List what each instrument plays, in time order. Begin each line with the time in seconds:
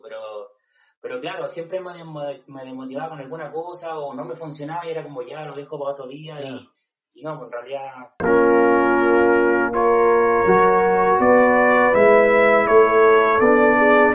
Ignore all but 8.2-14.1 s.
8.20 tuba A#3, trombone C#4, horn F4, trumpet A#4
9.72 trombone F4, horn A#4, trumpet C#5
10.46 tuba F#3, trombone F#4
11.18 tuba B3, horn B4, trumpet D5
11.93 tuba G#3, trombone E4, trumpet E5
12.66 tuba A3, horn A4, trumpet C#5
13.40 tuba B3, trombone D4, trumpet D5
13.77 horn G#4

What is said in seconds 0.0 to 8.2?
pero pero claro, siempre me, me, demotivaba con alguna cosa o no me funcionaba y era como ya lo dejo para otro día y, y, no, pues en realidad